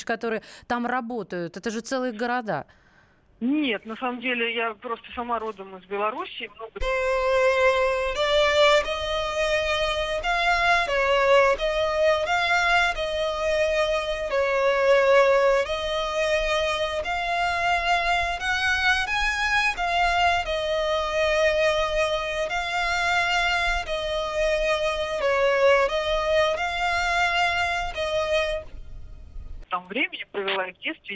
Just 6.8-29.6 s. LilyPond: \new Staff \with { instrumentName = "violin" } { \time 4/4 \tempo 4 = 88 c''2 d''4 dis''4~ | dis''4 f''4 cis''4 dis''4 | f''4 dis''2 cis''4~ | cis''4 dis''2 f''4~ |
f''4 fis''4 gis''4 f''4 | dis''2. f''4~ | f''4 dis''2 cis''4 | dis''4 f''2 dis''4 | }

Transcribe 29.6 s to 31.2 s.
там времени провела и в детстве,